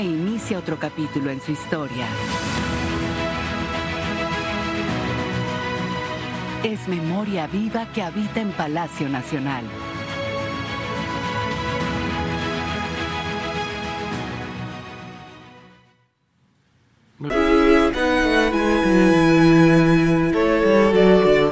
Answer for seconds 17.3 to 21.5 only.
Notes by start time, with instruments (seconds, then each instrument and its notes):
17.30 cello C#4, viola E4, violin G#4 E5
17.93 cello B3, viola D#4, violin B4 F#5
18.23 cello A3
18.50 cello G#3, viola E4, violin G#5
18.84 cello F#3
19.12 cello E3
20.32 cello A3, violin A4 C#5
20.63 cello G3
20.90 cello F#3, viola F#4, violin D5
21.24 cello D3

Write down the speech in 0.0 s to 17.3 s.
inicia otro capítulo en su historia. Es memoria viva que habita en Palacio Nacional. Muy